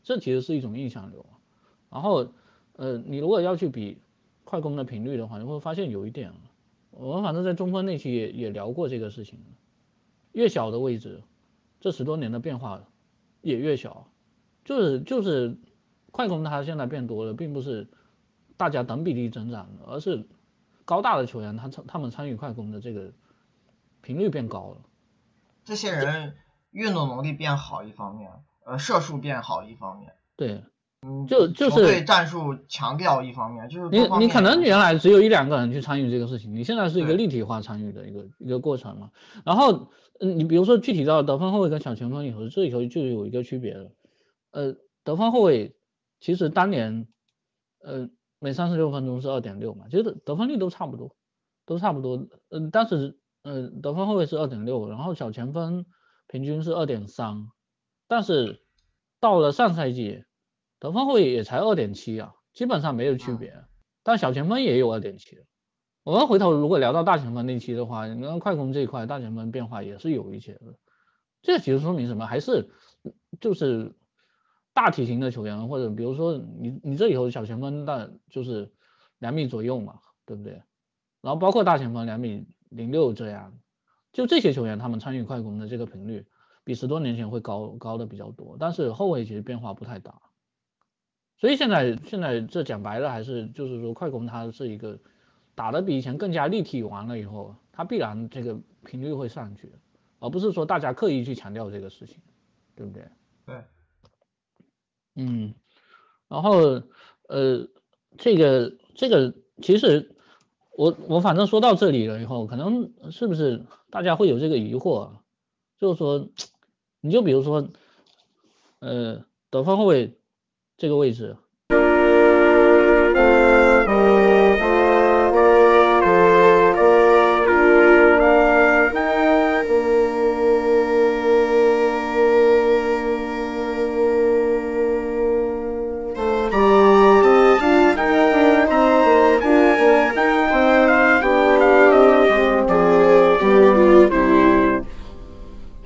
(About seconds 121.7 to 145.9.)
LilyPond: <<
  \new Staff \with { instrumentName = "trumpet" } { \time 4/4 \tempo 4 = 83 ais'2 f''4 dis''4~ | dis''4 d''4 c''4 d''4 | ais'4 f''4 g''4 f''4~ | f''1~ |
f''1~ | f''8 ais''4 a''4 g''4 ais''8~ | ais''8 gis''4 g''4 f''8 g''8 f''8 | dis''4 d''2 c''4 | }
  \new Staff \with { instrumentName = "viola" } { \time 4/4 f'2. ais'4 | c''4 ais'4 a'4 ais'4 | f'4 ais'2.~ | ais'1~ |
ais'1 | c''8 d''4 dis''8 f''8 ais'4 c''8~ | c''8 ais'4. c''4 g'4~ | g'4 gis'4 g'8 f'8 e'4 | }
  \new Staff \with { instrumentName = "horn" } { \time 4/4 d'2 c'4 g'4 | f'1 | d'2 dis'4 d'4~ | d'1~ |
d'1~ | d'8 g'4. f'8 dis'4.~ | dis'8 f'8 d'8 dis'4. d'4~ | d'8 c'4. b4 g4 | }
  \new Staff \with { instrumentName = "bassoon" } { \time 4/4 ais2 a4 g4 | a4 ais4 f4 ais4~ | ais2 dis'4 ais4~ | ais1~ |
ais1 | a8 g4 c'8 d'8 dis'8 d'8 c'8 | ais8 d'8 ais8 dis'8 c'4 b4 | c'8 gis8 f4 g4 c4 | }
>>